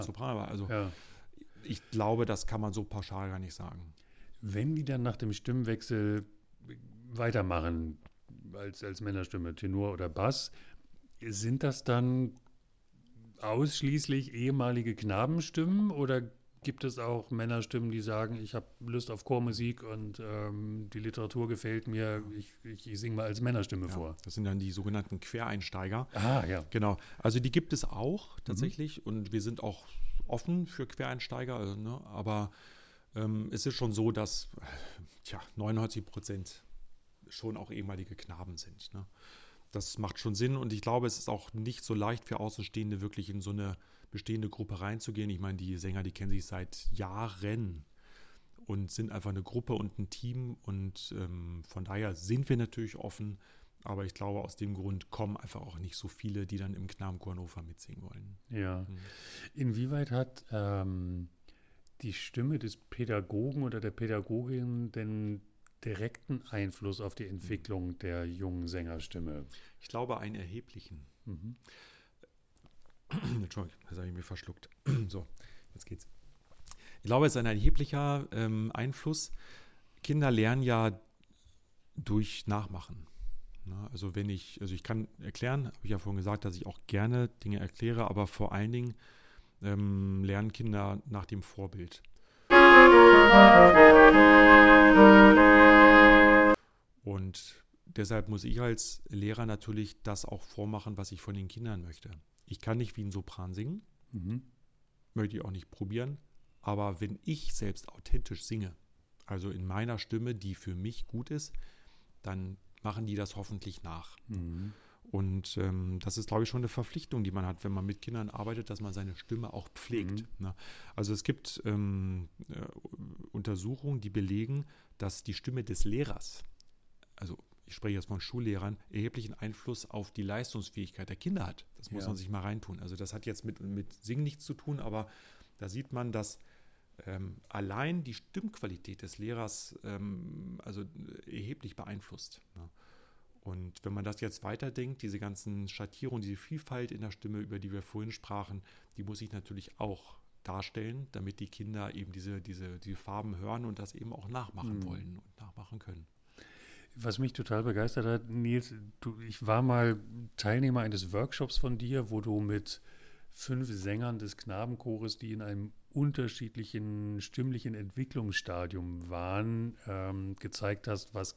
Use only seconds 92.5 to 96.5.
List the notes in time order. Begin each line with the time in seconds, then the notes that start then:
92.50 C#4 F4 G#4 C#5
92.72 C4
92.90 A#3 A#4
93.11 G#3
93.28 G3 A#3 D#5
93.52 F3
93.73 D#3 D#4 G#4
93.91 G4 C#5
94.12 G#3 G#4 C5
94.93 G3 A#4
95.34 G#3 G#4 C5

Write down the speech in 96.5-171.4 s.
Und deshalb muss ich als Lehrer natürlich das auch vormachen, was ich von den Kindern möchte. Ich kann nicht wie ein Sopran singen, mhm. möchte ich auch nicht probieren, aber wenn ich selbst authentisch singe, also in meiner Stimme, die für mich gut ist, dann machen die das hoffentlich nach. Mhm. Und ähm, das ist, glaube ich, schon eine Verpflichtung, die man hat, wenn man mit Kindern arbeitet, dass man seine Stimme auch pflegt. Mhm. Ne? Also es gibt ähm, äh, Untersuchungen, die belegen, dass die Stimme des Lehrers, also ich spreche jetzt von Schullehrern, erheblichen Einfluss auf die Leistungsfähigkeit der Kinder hat. Das muss ja. man sich mal reintun. Also das hat jetzt mit, mit Singen nichts zu tun, aber da sieht man, dass ähm, allein die Stimmqualität des Lehrers ähm, also erheblich beeinflusst. Ne? Und wenn man das jetzt weiterdenkt, diese ganzen Schattierungen, diese Vielfalt in der Stimme, über die wir vorhin sprachen, die muss ich natürlich auch darstellen, damit die Kinder eben diese, diese, diese Farben hören und das eben auch nachmachen mhm. wollen und nachmachen können. Was mich total begeistert hat, Nils, du, ich war mal Teilnehmer eines Workshops von dir, wo du mit fünf Sängern des Knabenchores, die in einem unterschiedlichen stimmlichen Entwicklungsstadium waren, ähm, gezeigt hast, was